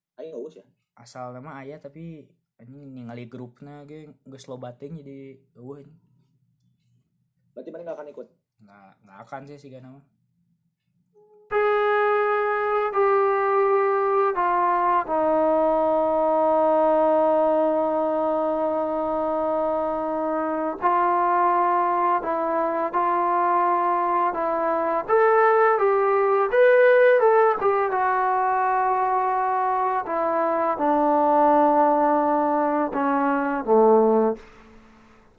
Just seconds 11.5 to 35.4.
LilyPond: \new Staff \with { instrumentName = "trombone" } { \time 4/4 \tempo 4 = 84 gis'2 g'2 | f'4 dis'2.~ | dis'1~ | dis'4 f'2 e'4 |
f'2 e'4 a'4 | g'4 b'4 a'8 g'8 fis'4~ | fis'2 e'4 d'4~ | d'2 cis'4 a4 | }